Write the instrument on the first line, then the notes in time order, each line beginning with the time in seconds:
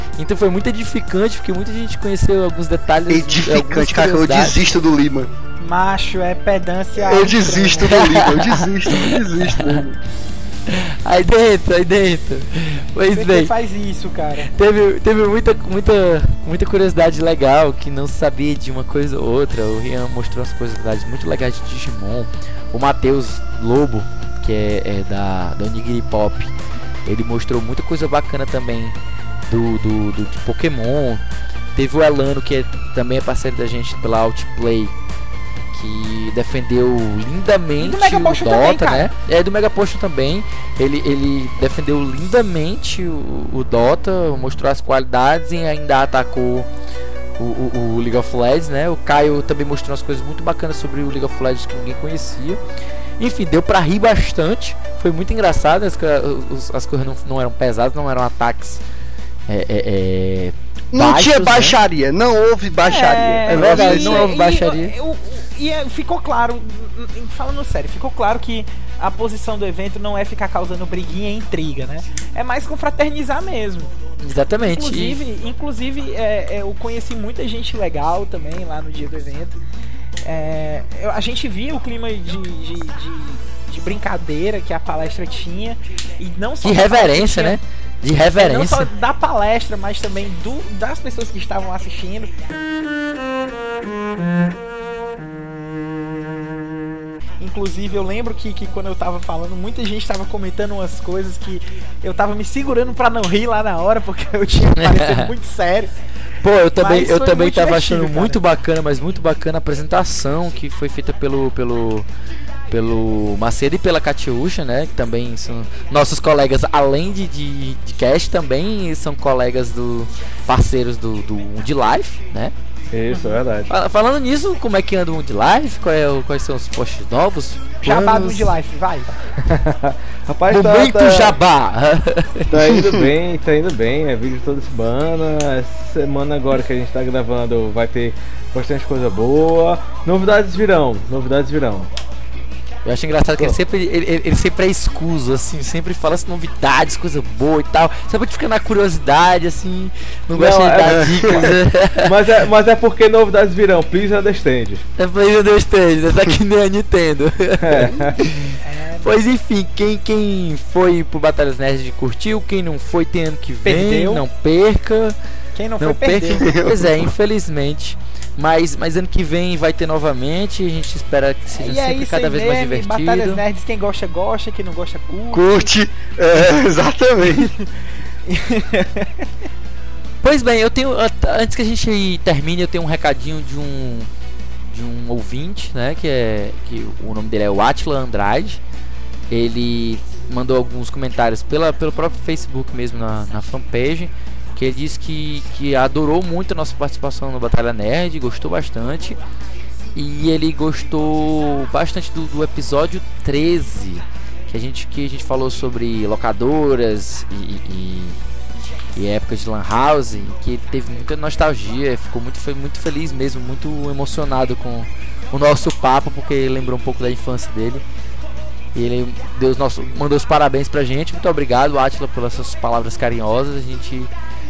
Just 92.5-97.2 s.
cello
92.50 D#4
92.84 D4
93.16 C4
93.49 A#3
93.84 G#3
94.17 F3
94.52 A#3
95.17 D#3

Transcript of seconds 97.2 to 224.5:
Inclusive, eu lembro que, que quando eu tava falando, muita gente tava comentando umas coisas que eu tava me segurando pra não rir lá na hora, porque eu tinha parecido muito sério. Pô, eu também, Mas eu também tava achando cara. muito bacana, mas muito bacana a apresentação que foi feita pelo pelo pelo Macedo e pela Catiúcha, né? Que também são nossos colegas, além de, de, de cast, também são colegas do parceiros do, do de Life, né? Isso, é verdade. Fala- Falando nisso, como é que anda o de Life? Qual é quais são os posts novos? Jabá do de life, vai. Rapaz, tá, tá, Jabá! tá indo bem, tá indo bem. É vídeo toda semana. Essa semana agora que a gente tá gravando vai ter bastante coisa boa. Novidades virão, novidades virão. Eu acho engraçado que ele sempre, ele, ele- ele sempre é escuso, assim, sempre fala as novidades, coisa boa e tal. Só pra gente ficar na curiosidade, assim, não gosta Não, de é- dar dicas. né? Mas é, mas é porque novidades virão. Please understand. É Stage, né? Tá que nem a Nintendo. É. Pois enfim, quem, quem foi pro Batalhas Nerds curtiu, quem não foi tem ano que vem, Perdeu. não perca. Quem não, Não foi, perdeu. perca. Pois é, infelizmente. Mas, mas ano que vem vai ter novamente. A gente espera que seja E é sempre isso cada vez mais mesmo, Batalhas divertido. Nerds, quem gosta, gosta, quem não gosta, curte. Curte. É, exatamente. Pois bem, eu tenho. an- Antes que a gente termine, eu tenho um recadinho de um. De um ouvinte, né? Que é. Que o nome dele é o Atila Andrade. Ele mandou alguns comentários pela, pelo próprio Facebook mesmo na, na fanpage. Que ele disse que, que adorou muito a nossa participação no Batalha Nerd, gostou bastante. E ele gostou bastante do, do episódio 13. Que a gente, que a gente falou sobre locadoras e- e, e época de Lan House, que teve muita nostalgia, ficou muito, foi muito feliz mesmo, muito emocionado com o nosso papo, porque lembrou um pouco da infância dele. E ele deu os nossos, mandou os parabéns pra gente. Muito obrigado, Atila, pelas suas palavras carinhosas. A gente